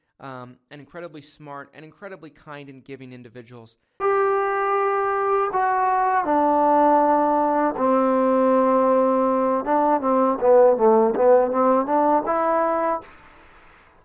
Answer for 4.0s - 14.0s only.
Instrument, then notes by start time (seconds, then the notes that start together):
trombone
4.00 G4
5.52 F#4
6.24 D4
7.77 C4
9.65 D4
10.00 C4
10.40 B3
10.76 A3
11.15 B3
11.51 C4
11.85 D4
12.26 E4